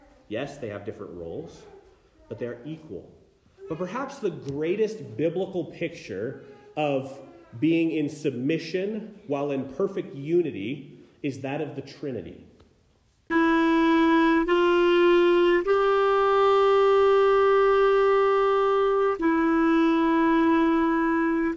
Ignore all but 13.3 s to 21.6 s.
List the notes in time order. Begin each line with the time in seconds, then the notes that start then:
13.30 E4
14.46 F4
15.64 G4
19.19 E4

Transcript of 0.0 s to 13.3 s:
Yes, they have different roles, but they're equal. But perhaps the greatest biblical picture of being in submission while in perfect unity is that of the Trinity.